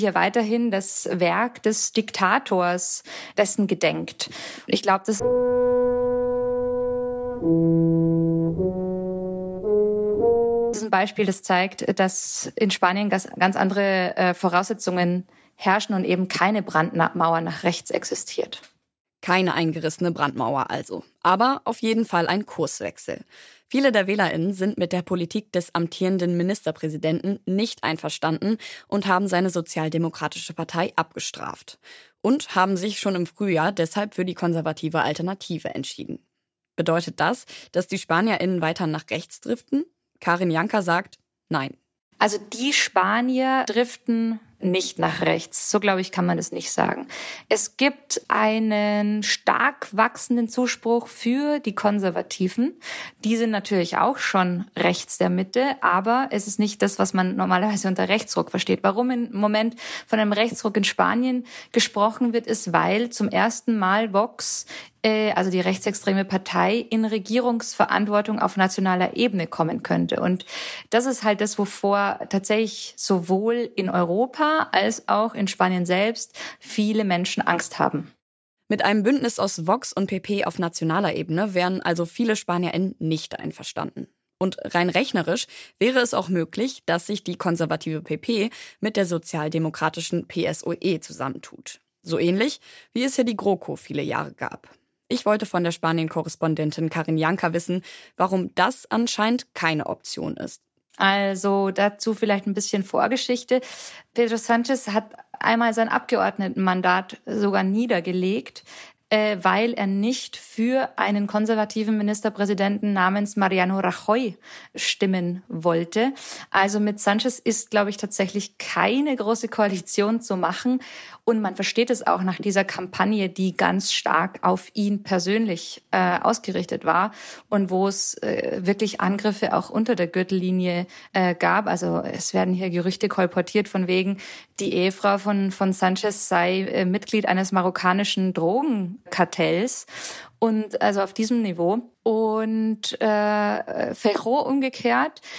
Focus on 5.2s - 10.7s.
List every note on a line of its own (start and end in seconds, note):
5.20 7.41 B3
7.41 8.52 E3
8.56 9.62 F#3
9.62 10.17 G#3
10.19 10.74 A#3